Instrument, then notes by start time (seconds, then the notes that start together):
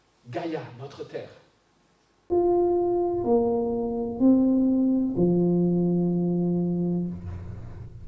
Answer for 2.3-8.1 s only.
tuba
2.30 F4
3.24 A#3
4.19 C4
5.16 F3